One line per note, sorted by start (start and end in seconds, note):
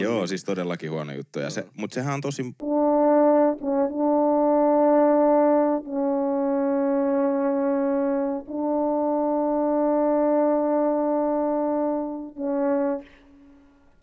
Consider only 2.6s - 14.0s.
2.60 3.58 D4
3.60 3.88 C#4
3.88 5.84 D4
5.84 8.45 C#4
8.47 12.36 D4
12.36 13.01 C#4